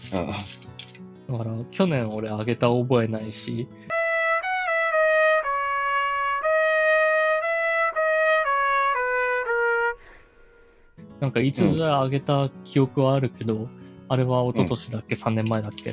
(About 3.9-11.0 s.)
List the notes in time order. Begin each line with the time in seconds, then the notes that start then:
3.90 E5
4.42 F#5
4.67 E5
4.92 D#5
5.43 C#5
6.42 D#5
7.41 E5
7.95 D#5
8.44 C#5
8.94 B4
9.45 A#4